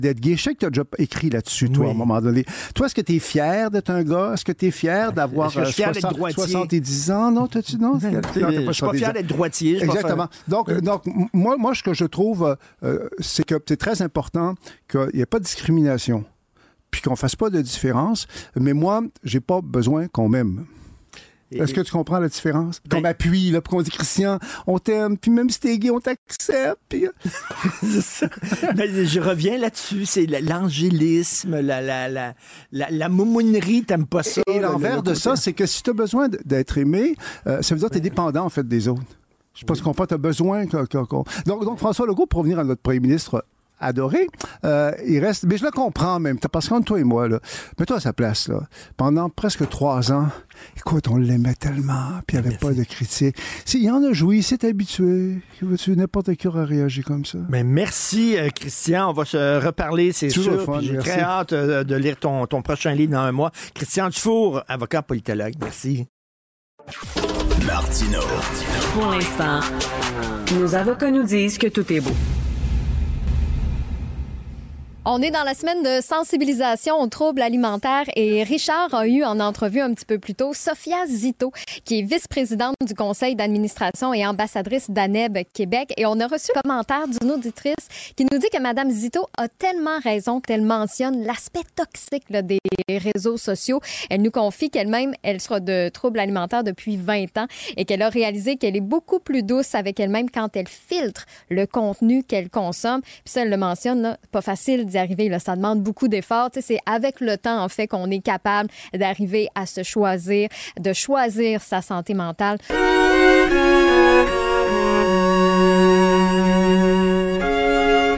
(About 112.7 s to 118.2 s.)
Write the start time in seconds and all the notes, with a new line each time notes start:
112.70 D#4 F#4 A#4 F#5
113.10 C5
113.48 C#4 F4 C#5 G#5
113.88 B3
114.26 A#3 F#4 A#5
114.68 G#3
115.06 F#3
117.39 C#4 G#4 F5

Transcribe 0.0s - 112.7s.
d'être gay. Je sais que tu as déjà écrit là-dessus, toi, Oui. à un moment donné. Toi, est-ce que tu es fier d'être un gars? Est-ce que tu es fier d'avoir je d'être 60 droitier? 70 ans? Non, t'as-tu, non? Je Non, t'as suis pas 70 fier d'être droitier. je pas Exactement. Donc, euh, donc moi, moi, ce que je trouve, euh, euh, c'est que c'est très important qu'il n'y ait pas de discrimination, puis qu'on fasse pas de différence. Mais moi, j'ai pas besoin qu'on m'aime. Est-ce que tu comprends la différence? Ben Qu'on m'appuie, là, puis qu'on dit, Christian, on t'aime, puis même si t'es gay, on t'accepte. puis- C'est ça. Ben, je reviens là-dessus. C'est la- l'angélisme, la, la, la, la, la moumounerie, t'aimes pas ça. Et le- l'envers le de ça, c'est que si tu as besoin d'être aimé, euh, ça veut dire que tu es dépendant, en fait, des autres. Je pas ce qu'on tu as besoin. que- que- qu'on- Donc, donc, François Legault, pour revenir à notre premier ministre adoré, euh, il reste... Mais je le comprends même, parce qu'entre toi et moi, là, mets-toi à sa place, là. Pendant presque trois ans, écoute, on l'aimait tellement, puis il n'y avait pas de critique. Si, il en a joui, il s'est habitué. Veux-tu, N'importe qui aurait réagi comme ça. Ben, merci, euh, Christian. On va se reparler, c'est sûr. fun, Puis J'ai très hâte euh, de lire ton, ton prochain livre dans un mois. Christian Dufour, avocat politologue. Merci. Martino. Pour l'instant, nos avocats nous disent que tout est beau. On est dans la semaine de sensibilisation aux troubles alimentaires et Richard a eu en entrevue un petit peu plus tôt Sophia Zito, qui est vice-présidente du conseil d'administration et ambassadrice d'ANEB Québec. Et on a reçu un commentaire d'une auditrice qui nous dit que Madame Zito a tellement raison qu'elle mentionne l'aspect toxique là, des réseaux sociaux. Elle nous confie qu'elle-même, elle sera de troubles alimentaires depuis 20 ans et qu'elle a réalisé qu'elle est beaucoup plus douce avec elle-même quand elle filtre le contenu qu'elle consomme. Puis ça, elle le mentionne, là, pas facile d'y arriver. Là, ça demande beaucoup d'efforts. C'est avec le temps, en fait, qu'on est capable d'arriver à se choisir, de choisir sa santé mentale.